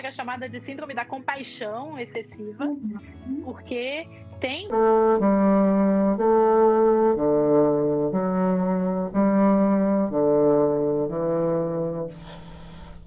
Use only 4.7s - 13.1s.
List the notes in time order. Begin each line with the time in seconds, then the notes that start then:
4.70 A3
5.19 G3
6.17 A3
7.15 D3
8.11 F#3
9.13 G3
10.10 D3
11.08 E3